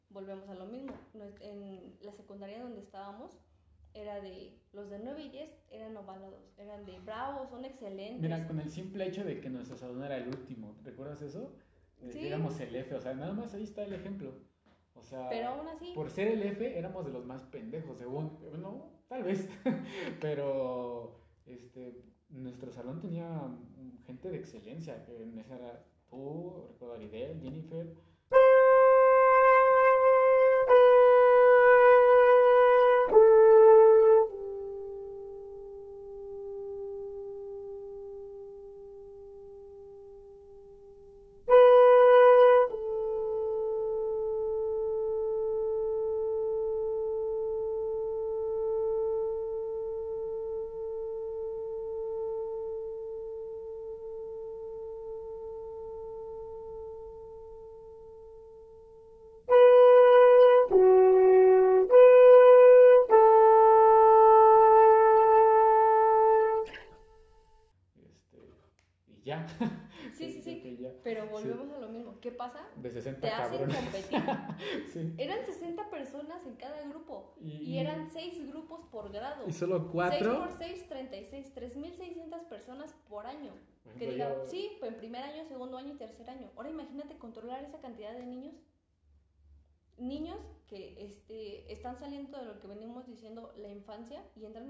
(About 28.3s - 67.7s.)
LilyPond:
\new Staff \with { instrumentName = "horn" } { \time 4/4 \tempo 4 = 50 c''2 b'2 | a'4 g'2.~ | g'2. b'4 | a'1~ |
a'1~ | a'1~ | a'2 b'4 fis'4 | b'4 a'2. | }